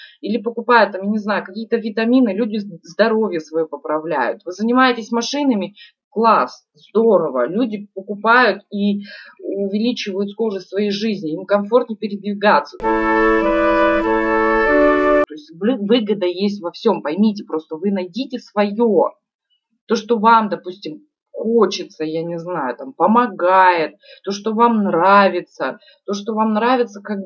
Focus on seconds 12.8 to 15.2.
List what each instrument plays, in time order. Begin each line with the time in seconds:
12.80 bassoon A3, clarinet E4, oboe A4, flute C#5
13.40 bassoon G#3, oboe B4, flute D5
14.02 bassoon A3, oboe A4, flute C#5
14.66 bassoon D4, clarinet F#4, flute D5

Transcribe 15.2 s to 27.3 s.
То есть выгода есть во всем. Поймите, просто вы найдите свое. То, что вам, допустим, хочется, я не знаю, там, помогает, то, что вам нравится, то, что вам нравится, как